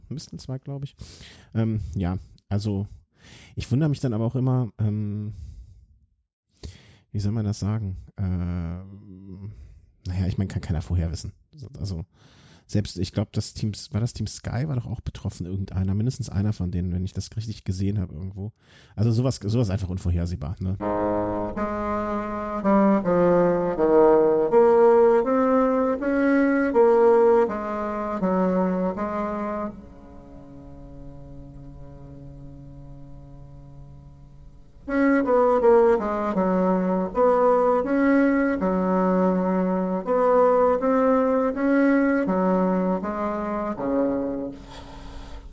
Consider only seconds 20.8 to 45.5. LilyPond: \new Staff \with { instrumentName = "bassoon" } { \time 4/4 \tempo 4 = 81 gis,4 gis4. g8 f4 | dis4 ais4 c'4 cis'4 | ais4 gis4 fis4 gis4 | cis1~ |
cis2. cis'8 b8 | ais8 gis8 fis4 b4 cis'4 | fis2 b4 c'4 | cis'4 fis4 gis4 cis4 | }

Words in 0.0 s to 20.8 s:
Mistelzweig, glaube ich. Ähm, ja, also, ich wundere mich dann aber auch immer, ähm, wie soll man das sagen? Ähm, naja, ich meine, kann keiner vorher wissen. Also selbst, ich glaube, das Team, war das Team Sky, war doch auch betroffen, irgendeiner, mindestens einer von denen, wenn ich das richtig gesehen habe irgendwo. Also sowas, sowas einfach unvorhersehbar, ne?